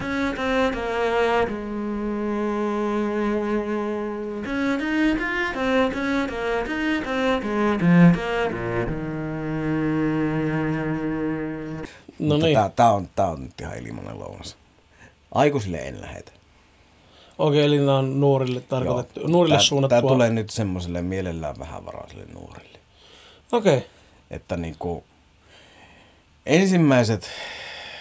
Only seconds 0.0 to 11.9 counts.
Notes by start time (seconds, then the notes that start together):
0.00 C#4
0.36 C4
0.73 A#3
1.47 G#3
4.45 C#4
4.79 D#4
5.19 F4
5.54 C4
5.93 C#4
6.28 A#3
6.66 D#4
7.04 C4
7.42 G#3
7.80 F3
8.14 A#3
8.52 A#2
8.87 D#3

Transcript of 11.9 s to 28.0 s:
No Mutta niin. tää, tää, on, tää on nyt ihan ilmanen lounas. Aikuisille en lähetä. Okei, eli nämä on nuorille tarkoitettu, nuorille tää, suunnattua. Tää tulee nyt semmoiselle mielellään vähävaraisille nuorille. Okei, Että niinku ensimmäiset